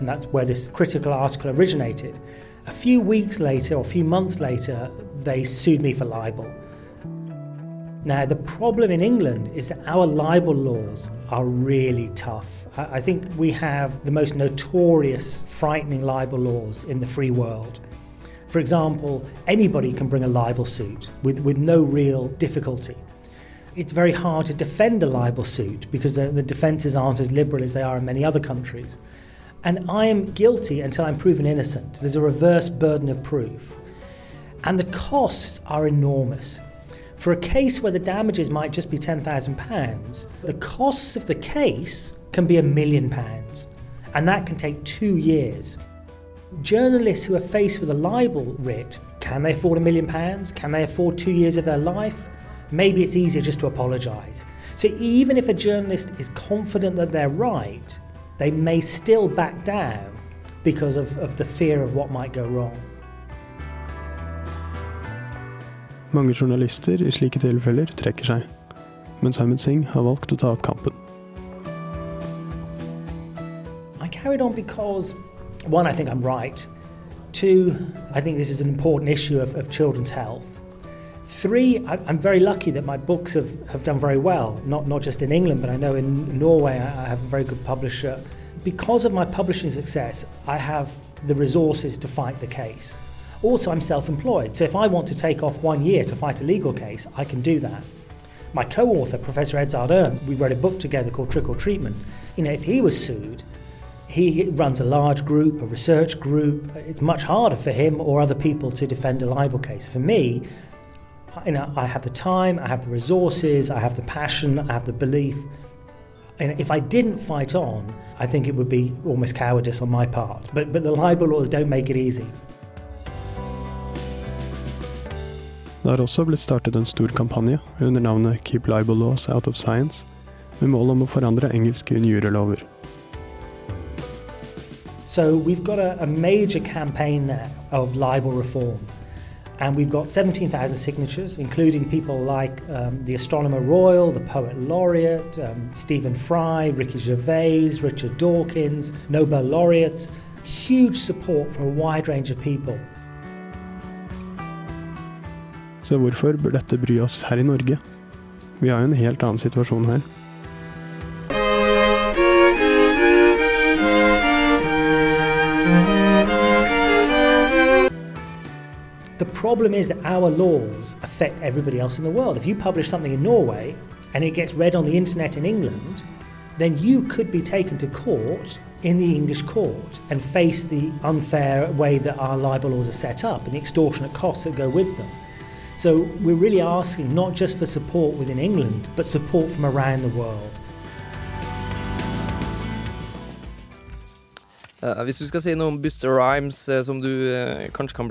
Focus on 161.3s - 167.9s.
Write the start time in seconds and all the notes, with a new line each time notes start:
161.30 G#3 G#4 C5 D#5
162.14 A#3 F4 A#4 C#5
162.53 C4 D#4 G#4 G#5
162.93 D4 F4 A#4
163.36 D#4 G5
163.76 G#3 C5 F5
164.19 A#3 D4 A#4
164.61 D#3 D#4 G5
165.65 F3
165.84 G3 D#5
166.25 G#3 C5 F5
166.67 A#3 D4 A#4
166.87 G#4
167.07 B3 D5 G5
167.48 C4 E4 C5
167.68 F#4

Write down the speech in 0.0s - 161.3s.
And that's where this critical article originated. A few weeks later, or a few months later, they sued me for libel. Now, the problem in England is that our libel laws are really tough. I think we have the most notorious, frightening libel laws in the free world. For example, anybody can bring a libel suit with, with no real difficulty it's very hard to defend a libel suit because the, the defences aren't as liberal as they are in many other countries. And I am guilty until I'm proven innocent. There's a reverse burden of proof. And the costs are enormous. For a case where the damages might just be £10,000, the costs of the case can be a million pounds. And that can take two years. Journalists who are faced with a libel writ can they afford a million pounds? Can they afford two years of their life? Maybe it's easier just to apologise. So even if a journalist is confident that they're right, they may still back down because of, of the fear of what might go wrong. Mange journalister i slike tilfeller trekker seg, men Simon Singh har valgt å ta opp kampen. I carried on because, one, I think I'm right. Two, I think this is an important issue of, of children's health. Three, I'm very lucky that my books have, have done very well, not, not just in England, but I know in Norway I have a very good publisher. Because of my publishing success, I have the resources to fight the case. Also, I'm self employed, so if I want to take off one year to fight a legal case, I can do that. My co author, Professor Edzard Ernst, we wrote a book together called Trick or Treatment. You know, if he was sued, he runs a large group, a research group. It's much harder for him or other people to defend a libel case. For me, you know, I have the time, I have the resources, I have the passion, I have the belief. And if I didn't fight on, I think it would be almost cowardice on my part. But, but the libel laws don't make it easy. Det har også blitt startet en stor kampanje under navnet Keep Libel Laws Out of Science, med mål om å forandre engelske injurielover. So we've got a, a major campaign now of libel reform. And we've got 17,000 signatures, including people like um, the Astronomer Royal, the Poet Laureate, um, Stephen Fry, Ricky Gervais, Richard Dawkins, Nobel laureates. Huge support from a wide range of people. Så hvorfor bør dette bry oss her i Norge? Vi har jo en helt annen situasjon her.